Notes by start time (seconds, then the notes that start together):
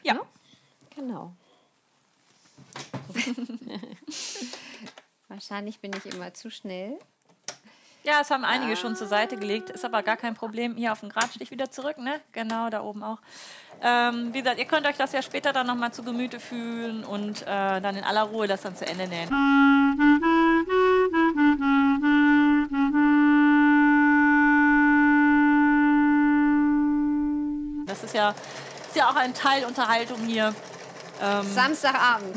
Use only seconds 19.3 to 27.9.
19.30 C#4
19.96 D4
20.19 E4
20.66 F#4
21.09 E4
21.33 D4
21.56 C#4
21.99 D4
22.69 C#4
22.90 D4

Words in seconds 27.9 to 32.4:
Das ist ja, ist ja auch ein Teil Unterhaltung hier. Samstagabend.